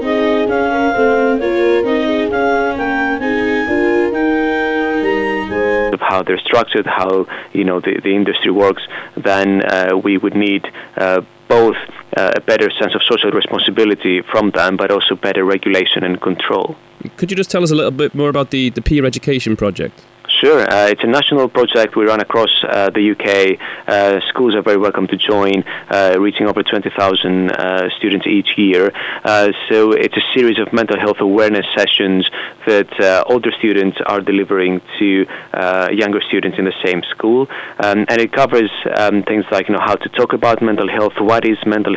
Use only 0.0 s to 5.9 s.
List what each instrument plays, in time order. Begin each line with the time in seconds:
0.00 tuba C4, viola D#4, horn G#4, clarinet D#5
0.47 tuba C#4, viola C#4, clarinet F5
0.71 horn A#4
0.93 tuba A3, viola C4, horn C5
1.38 tuba A#3, viola F4, horn A#4, clarinet C#5
1.83 tuba C4, viola D#4, clarinet D#5
2.05 horn G#4
2.30 viola C#4, tuba C#4, clarinet F5
2.75 tuba A#3, horn A#4, clarinet G5
3.19 tuba C4, viola D#4, horn G#4, clarinet G#5
3.66 tuba D4, viola F4, horn A#4
4.11 tuba D#4, viola D#4, clarinet G5
5.01 tuba G3, clarinet A#5
5.48 tuba G#3, horn C5, clarinet G#5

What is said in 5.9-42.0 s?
of how they're structured, how you know the, the industry works, then uh, we would need uh, both uh, a better sense of social responsibility from them, but also better regulation and control. Could you just tell us a little bit more about the, the peer education project? Sure, uh, it's a national project we run across uh, the UK. Uh, schools are very welcome to join, uh, reaching over 20,000 uh, students each year. Uh, so it's a series of mental health awareness sessions that older students are delivering to younger students in the same school, um, and it covers um, things like you know how to talk about mental health, what is mental